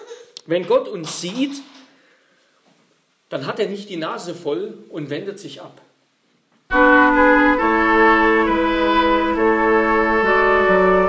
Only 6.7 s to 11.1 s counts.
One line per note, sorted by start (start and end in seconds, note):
6.70 7.59 B3
6.70 7.57 D4
6.70 7.11 F#4
6.70 7.60 B4
7.15 7.57 G#4
7.57 8.48 A3
7.57 10.22 E4
7.57 8.45 A4
7.57 8.47 C#5
8.45 9.35 G#3
8.45 9.34 B4
8.45 9.35 B4
9.35 10.22 A3
9.35 11.09 A4
9.35 10.25 C#5
10.22 10.66 G#3
10.22 11.09 F#4
10.22 11.09 D5
10.68 11.09 F#3